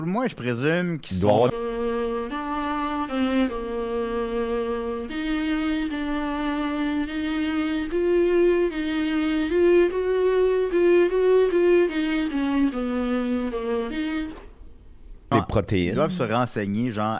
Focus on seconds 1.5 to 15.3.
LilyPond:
\new Staff \with { instrumentName = "viola" } { \time 4/4 \tempo 4 = 150 ais2 d'2 | c'4 ais2.~ | ais4 dis'2 d'4~ | d'2 dis'2 |
f'2 dis'2 | f'4 fis'2 f'4 | fis'4 f'4 dis'4 cis'4 | b2 ais4 dis'4 | }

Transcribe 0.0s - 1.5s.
le moins, je présume qu'ils avoir